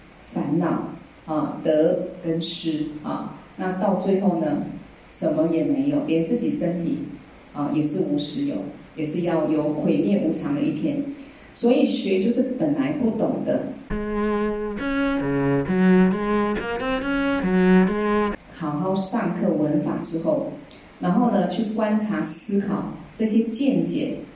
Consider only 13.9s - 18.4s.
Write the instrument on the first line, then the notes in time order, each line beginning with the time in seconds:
cello
13.90 G#3
14.79 C#4
15.20 C#3
15.68 F#3
16.11 G#3
16.59 A#3
16.79 C4
17.02 C#4
17.43 F#3
17.87 G#3